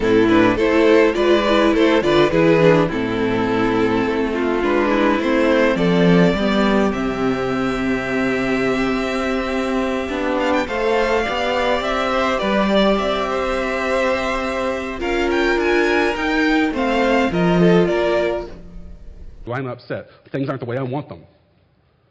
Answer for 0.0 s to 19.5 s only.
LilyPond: <<
  \new Staff \with { instrumentName = "violin" } { \time 4/4 \tempo 4 = 104 a'8 b'8 c''4 d''4 c''8 d''8 | b'4 a'2. | b'4 c''4 d''2 | e''1~ |
e''2 f''16 g''16 f''4.~ | f''8 e''4 d''4 e''4.~ | e''2 f''8 g''8 gis''4 | g''4 f''4 dis''4 d''4 | }
  \new Staff \with { instrumentName = "violin" } { \time 4/4 e'4 a'4 b'4 a'8 b'8 | gis'4 e'2~ e'8 f'8~ | f'8 e'4. a'4 g'4~ | g'1~ |
g'2~ g'8 c''4 d''8~ | d''4 c''8 b'8 d''4 c''4~ | c''2 ais'2~ | ais'4 c''4 ais'8 a'8 ais'4 | }
  \new Staff \with { instrumentName = "viola" } { \time 4/4 c'8 d'8 e'4 f'8 e'4 f'8 | e'8 d'8 c'2. | d'4 c'2 b4 | c'1~ |
c'4. d'4 a'4 g'8~ | g'1~ | g'2 f'2 | dis'4 c'4 f'2 | }
  \new Staff \with { instrumentName = "cello" } { \time 4/4 a,4 a4 gis4 a8 d8 | e4 a,2 a4 | gis4 a4 f4 g4 | c2.~ c8 c'8~ |
c'4. b4 a4 b8~ | b8 c'4 g4 c'4.~ | c'2 cis'4 d'4 | dis'4 a4 f4 ais4 | }
>>